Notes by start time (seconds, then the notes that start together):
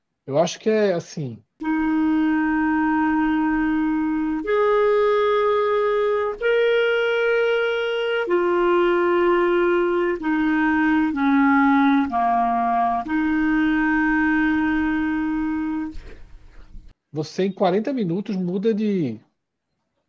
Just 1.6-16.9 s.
1.60 D#4
4.44 G#4
6.40 A#4
8.27 F4
10.20 D#4
11.12 C#4
12.08 A#3
13.05 D#4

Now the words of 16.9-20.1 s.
você em 40 minutos muda de,